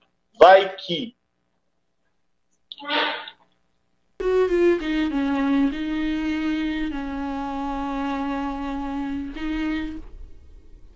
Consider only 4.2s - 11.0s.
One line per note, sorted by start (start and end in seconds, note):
4.20 4.49 F#4
4.49 4.79 F4
4.80 5.10 D#4
5.10 5.71 C#4
5.72 6.91 D#4
6.91 9.33 C#4
9.35 9.96 D#4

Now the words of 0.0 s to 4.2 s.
Vai que.